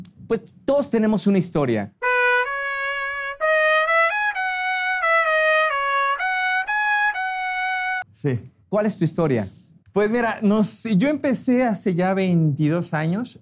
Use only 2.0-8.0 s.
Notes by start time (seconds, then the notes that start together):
2.02 B4
2.44 C#5
3.40 D#5
3.86 E5
4.10 G#5
4.34 F#5
5.02 E5
5.25 D#5
5.70 C#5
6.18 F#5
6.66 G#5
7.14 F#5